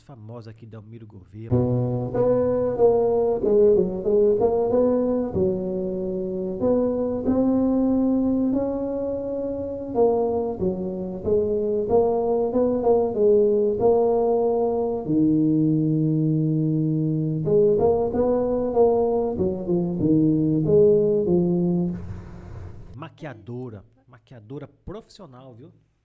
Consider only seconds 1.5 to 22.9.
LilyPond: \new Staff \with { instrumentName = "tuba" } { \time 4/4 \tempo 4 = 94 b,4 b4 ais4 gis8 fis8 | gis8 ais8 b4 fis2 | b4 c'2 cis'4~ | cis'4~ cis'16 ais4 fis4 gis8.~ |
gis16 ais4 b8 ais8 gis4 ais8.~ | ais4~ ais16 dis2~ dis8.~ | dis4 gis8 ais8 b4 ais4 | fis8 f8 dis4 gis4 f4 | }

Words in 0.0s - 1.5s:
famosa aqui da Almiro Gouveia,